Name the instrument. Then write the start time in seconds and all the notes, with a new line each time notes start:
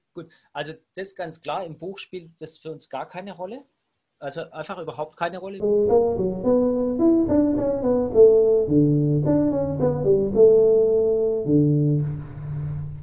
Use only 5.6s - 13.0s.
tuba
5.60 G#3
5.89 A#3
6.17 F#3
6.43 B3
6.98 E4
7.28 D4
7.57 C#4
7.82 B3
8.14 A3
8.67 D3
9.25 D4
9.50 C#4
9.80 B3
10.04 G3
10.34 A3
11.45 D3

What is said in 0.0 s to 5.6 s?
Gut, also das ganz klar, im Buch spielt das für uns gar keine Rolle. Also einfach überhaupt keine Rolle.